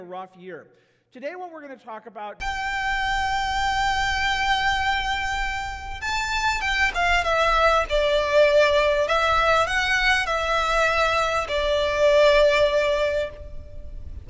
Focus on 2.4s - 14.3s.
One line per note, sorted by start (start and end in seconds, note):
2.40 6.01 G5
6.01 6.61 A5
6.61 6.91 G5
6.94 7.24 F5
7.24 7.84 E5
7.89 9.07 D5
9.07 9.67 E5
9.67 10.26 F#5
10.26 11.47 E5
11.48 13.30 D5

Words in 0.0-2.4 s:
rough year. Today, what we're going to talk about